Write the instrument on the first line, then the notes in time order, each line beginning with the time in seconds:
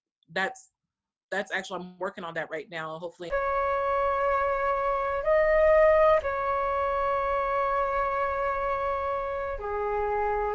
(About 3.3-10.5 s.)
flute
3.30 C#5
5.23 D#5
6.22 C#5
9.59 G#4